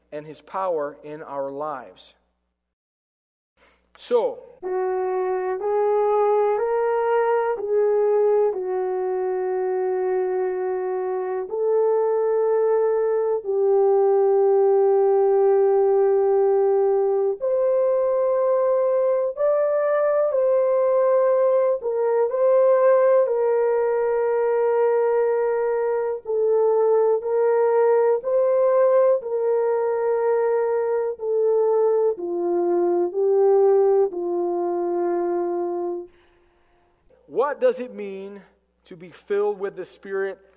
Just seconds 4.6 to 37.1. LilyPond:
\new Staff \with { instrumentName = "horn" } { \time 4/4 \tempo 4 = 61 fis'4 gis'4 ais'4 gis'4 | fis'2. a'4~ | a'4 g'2.~ | g'4 c''2 d''4 |
c''4. ais'8 c''4 ais'4~ | ais'2 a'4 ais'4 | c''4 ais'2 a'4 | f'4 g'4 f'2 | }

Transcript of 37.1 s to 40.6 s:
what does it mean to be filled with the Spirit?